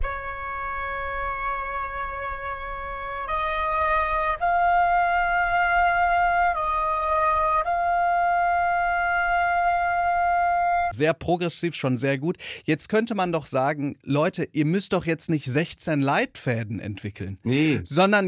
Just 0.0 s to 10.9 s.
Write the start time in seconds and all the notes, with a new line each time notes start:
0.02 C#5
3.27 D#5
4.40 F5
6.54 D#5
7.64 F5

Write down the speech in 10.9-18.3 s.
sehr progressiv, schon sehr gut. Jetzt könnte man doch sagen, Leute, ihr müsst doch jetzt nicht 16 Leitfäden entwickeln. Nee. Sondern